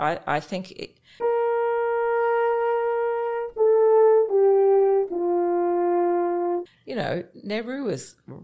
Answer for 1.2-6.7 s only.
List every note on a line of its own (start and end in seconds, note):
1.20 3.52 A#4
3.56 4.29 A4
4.29 5.07 G4
5.10 6.65 F4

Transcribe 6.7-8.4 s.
you know Nehru was